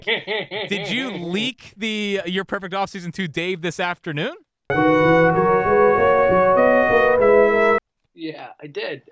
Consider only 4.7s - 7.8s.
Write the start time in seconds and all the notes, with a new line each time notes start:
4.70 D#3 F#4 B4 F#5
5.03 E3
5.33 F#3 A#4 C#5
5.64 G#3 B4
5.96 A#3 C#5
6.29 F#3
6.55 B3 D#5
6.89 A#3 B4
7.18 G#3 E4 E5
7.50 A#4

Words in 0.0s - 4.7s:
did you leak the your perfect offseason to Dave this afternoon?